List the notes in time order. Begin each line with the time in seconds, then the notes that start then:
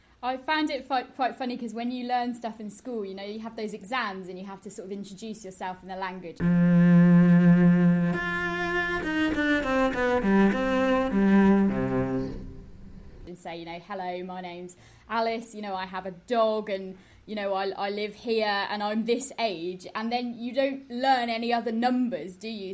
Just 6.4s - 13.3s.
6.40 F3
8.13 F4
9.03 D#4
9.34 D4
9.63 C4
9.93 B3
10.22 G3
10.52 C4
11.11 G3
11.68 C3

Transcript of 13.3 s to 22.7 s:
and say, you know, hello, my name's Alice, you know, I have a dog and, you know, I, I live here and I'm this age. And then you don't learn any other numbers, do you?